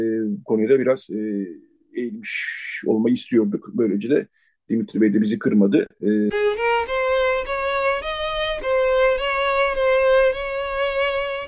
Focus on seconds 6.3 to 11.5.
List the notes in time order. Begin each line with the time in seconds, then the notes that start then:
6.30 G#4
6.56 A#4
6.87 C5
7.46 C#5
8.02 D#5
8.62 C5
9.18 C#5
9.75 C5
10.32 C#5